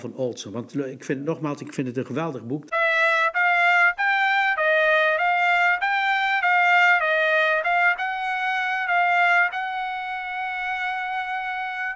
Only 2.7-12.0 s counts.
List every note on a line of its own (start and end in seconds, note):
2.71 3.33 E5
3.34 3.95 F5
3.97 4.56 G5
4.56 5.17 D#5
5.17 5.79 F5
5.81 6.42 G5
6.42 7.00 F5
7.00 7.62 D#5
7.64 7.95 F5
7.97 8.87 F#5
8.87 9.49 F5
9.52 11.96 F#5